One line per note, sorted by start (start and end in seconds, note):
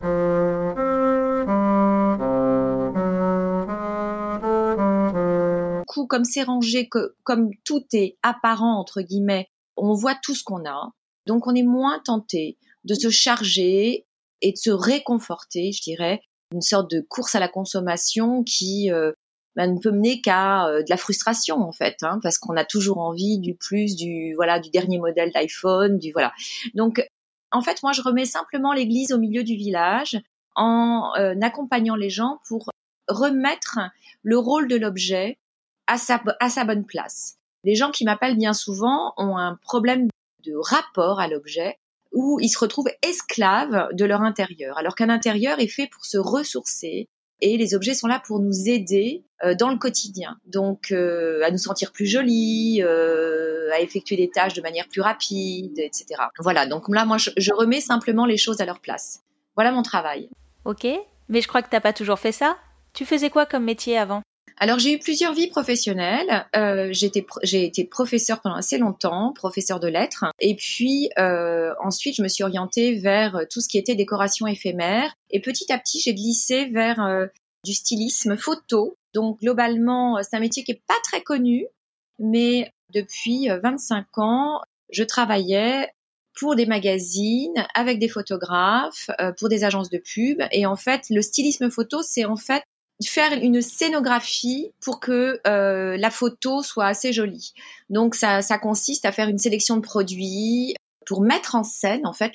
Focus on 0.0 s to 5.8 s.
0.02 0.75 F3
0.75 1.46 C4
1.46 2.18 G3
2.18 2.91 C3
2.93 3.66 F#3
3.66 4.39 G#3
4.41 4.76 A3
4.76 5.12 G3
5.12 5.84 F3